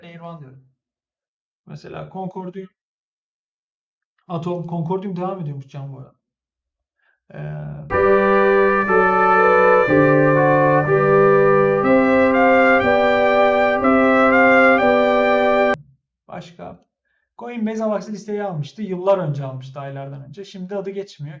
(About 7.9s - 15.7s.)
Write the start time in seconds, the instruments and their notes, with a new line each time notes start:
7.90 tuba G3, trombone G4, horn B4, trumpet D5
8.87 tuba F#3, trombone A4, horn A4
9.38 horn B4
9.87 tuba D3, trombone G4, horn C5
10.35 trombone F#4
10.86 tuba G3, trombone G4, horn B4
11.82 tuba C4, horn C5, trumpet E5
12.33 trumpet F5
12.80 tuba B3, horn D5, trumpet G5
13.80 tuba C4, horn C5, trumpet E5
14.31 trumpet F5
14.78 tuba B3, horn D5, trumpet G5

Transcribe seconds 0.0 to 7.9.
Layer 1 diyorum. Mesela Concordium Atom, Concordium devam ediyormuş can bu arada. Ee,